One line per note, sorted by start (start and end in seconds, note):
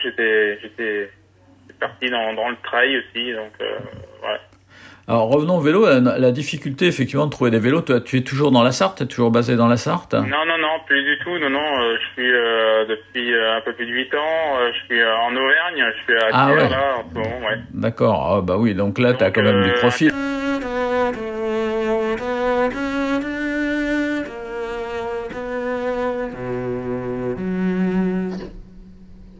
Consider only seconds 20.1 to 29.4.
20.10 20.62 C#4
20.62 21.13 B3
21.14 22.18 A3
22.18 22.70 B3
22.73 23.21 C#4
23.21 24.25 D4
24.26 25.30 A#3
25.33 26.33 B3
26.33 27.36 B2
27.36 28.39 F#3